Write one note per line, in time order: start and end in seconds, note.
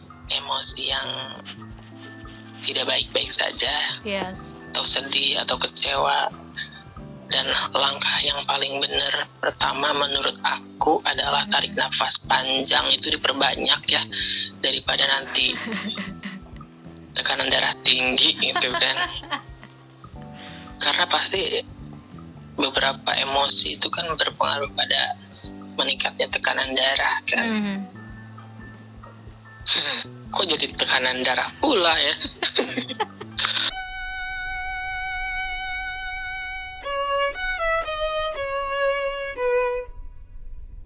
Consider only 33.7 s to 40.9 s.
33.70 36.82 F#5
36.84 37.34 C#5
37.34 37.58 F#5
37.58 37.83 E5
37.84 38.34 D#5
38.35 39.35 C#5
39.36 39.86 B4